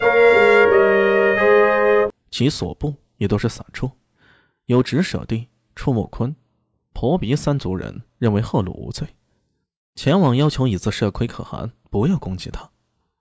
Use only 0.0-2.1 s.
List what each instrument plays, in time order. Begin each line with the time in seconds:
0.00 tuba A#3, trombone A#4, horn C#5, trumpet F5
0.33 tuba G#3
0.70 tuba G3, trumpet D#5
1.36 tuba G#3, trombone G#4, horn C5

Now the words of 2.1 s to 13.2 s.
其所部也都是散处。有直舍地、出木坤、婆鼻三族人认为赫鲁无罪，前往要求以次社亏可汗不要攻击他。